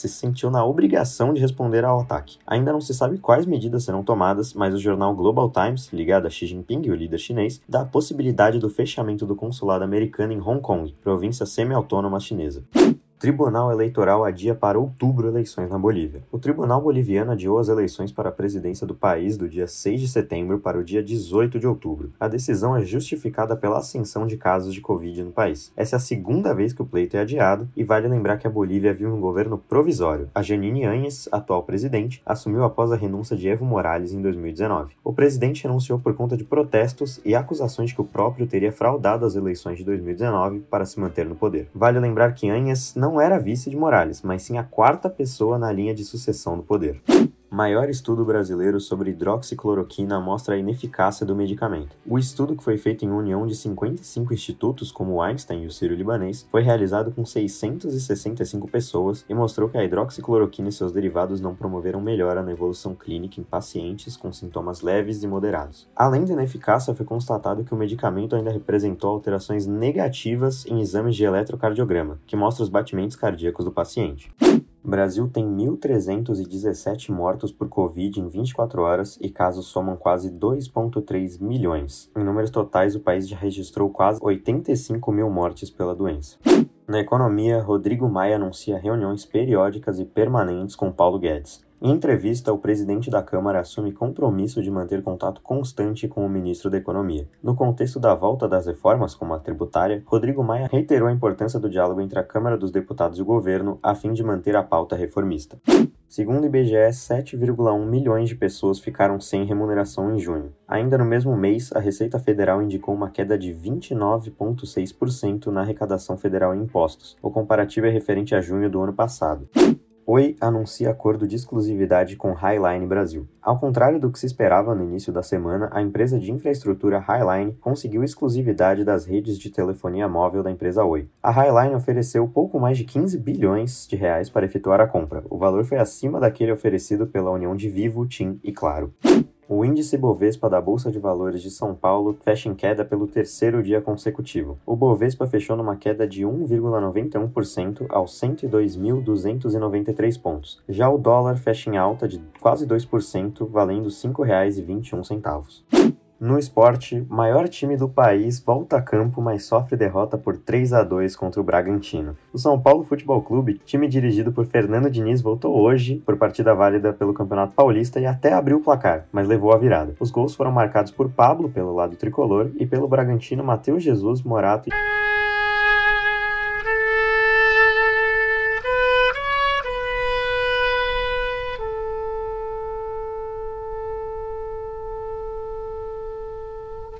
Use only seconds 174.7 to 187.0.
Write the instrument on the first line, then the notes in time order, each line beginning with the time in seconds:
oboe
174.70 G#4
176.64 A4
178.63 B4
179.14 C#5
179.64 B4
181.59 A4